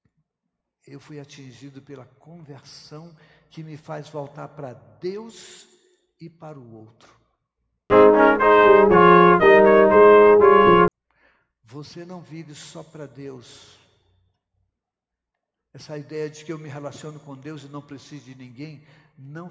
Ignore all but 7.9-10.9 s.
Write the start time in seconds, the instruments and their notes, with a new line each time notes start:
7.90 tuba G#3, trombone C4, horn D#4, trumpet G#4
8.15 trombone C#4, trumpet A#4
8.39 trombone D#4, horn G#4, trumpet C5
8.64 tuba G3
8.89 tuba F3, trombone F4, trumpet C#5
9.39 tuba G3, trombone D#4, horn A#4, trumpet D#5
9.64 trumpet C#5
9.89 tuba G#3, horn G#4, trumpet C5
10.39 tuba G3, trombone F4, trumpet C#5
10.66 tuba F3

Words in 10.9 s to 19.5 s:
Você não vive só para Deus, essa ideia de que eu me relaciono com Deus e não preciso de ninguém não